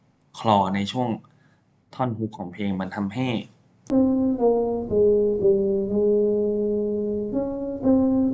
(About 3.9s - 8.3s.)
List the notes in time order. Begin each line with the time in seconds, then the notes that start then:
3.90 C4
4.38 A#3
4.89 G#3
5.41 G3
5.89 G#3
7.32 C#4
7.83 C4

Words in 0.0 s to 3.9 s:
คลอในช่วงท่อนฮุกของเพลงมันทำให้